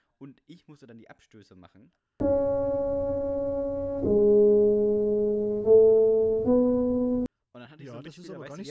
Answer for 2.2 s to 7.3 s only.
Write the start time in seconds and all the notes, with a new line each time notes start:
2.20 C#4
4.05 G#3
5.64 A3
6.45 B3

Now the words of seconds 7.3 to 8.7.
Und dann hatte ich Ja, so das ist Mitspieler, aber weißt gar du, die nicht